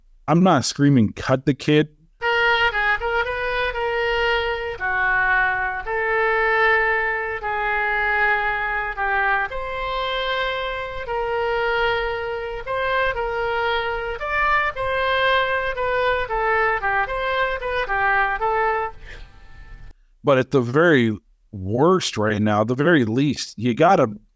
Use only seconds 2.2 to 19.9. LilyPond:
\new Staff \with { instrumentName = "oboe" } { \time 4/4 \tempo 4 = 115 ais'4 gis'8 ais'8 b'4 ais'4~ | ais'4 fis'2 a'4~ | a'2 gis'2~ | gis'4 g'4 c''2~ |
c''4 ais'2. | c''4 ais'2 d''4 | c''2 b'4 a'4 | g'8 c''4 b'8 g'4 a'4 | }